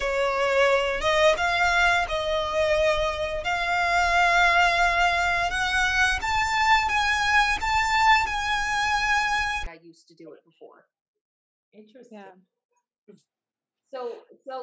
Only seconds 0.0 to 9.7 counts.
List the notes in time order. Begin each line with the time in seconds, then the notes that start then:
0.00 C#5
1.00 D#5
1.37 F5
2.08 D#5
3.44 F5
5.50 F#5
6.21 A5
6.88 G#5
7.61 A5
8.26 G#5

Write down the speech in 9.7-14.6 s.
I used to do it before. Interesting. Yeah. So so